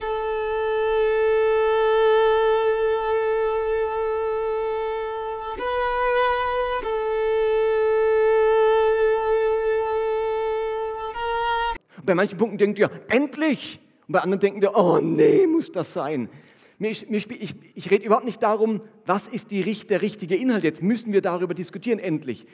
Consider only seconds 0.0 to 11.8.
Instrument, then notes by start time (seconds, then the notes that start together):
violin
0.00 A4
5.58 B4
6.83 A4
11.13 A#4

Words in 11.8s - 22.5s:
Bei manchen Punkten denkt ihr, endlich, und bei anderen denken die, oh nee, muss das sein. Ich, ich, ich rede überhaupt nicht darum, was ist die, der richtige Inhalt. Jetzt müssen wir darüber diskutieren, endlich.